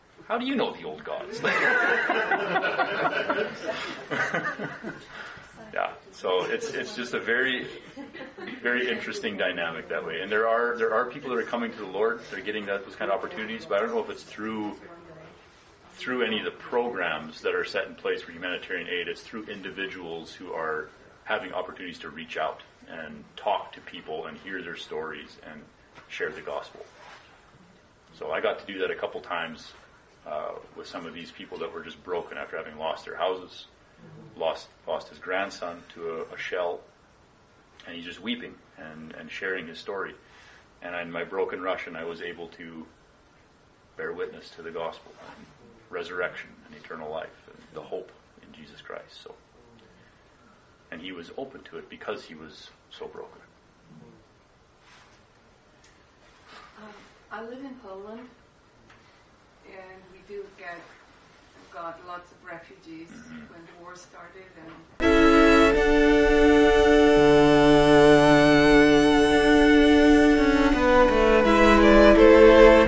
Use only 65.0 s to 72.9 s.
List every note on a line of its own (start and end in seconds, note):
65.00 65.74 C#4
65.00 65.71 E4
65.00 70.72 A4
65.00 65.72 E5
65.73 71.44 D4
65.73 67.16 D4
65.73 71.44 F#5
67.16 69.30 D3
69.30 70.37 D4
70.37 70.73 C#4
70.73 71.08 B3
70.73 72.15 B4
71.09 71.44 A3
71.44 72.15 G#3
71.44 72.87 E4
71.44 71.80 E5
71.82 72.17 D5
72.15 72.87 A3
72.15 72.86 A4
72.15 72.87 C5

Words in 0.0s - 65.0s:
how do you know the old gods? yeah, so it's it's just a very very interesting dynamic that way. And there are there are people that are coming to the Lord. They're getting that, those kind of opportunities, but I don't know if it's through through any of the programs that are set in place for humanitarian aid. It's through individuals who are having opportunities to reach out and talk to people and hear their stories and share the gospel. So I got to do that a couple times uh, with some of these people that were just broken after having lost their houses, lost lost his grandson to a, a shell, and he's just weeping and, and sharing his story. And in my broken Russian, I was able to bear witness to the gospel and resurrection and eternal life and the hope in Jesus Christ. So, and he was open to it because he was so broken. Um, I live in Poland, and we do get got lots of refugees Mhm. when the war started, and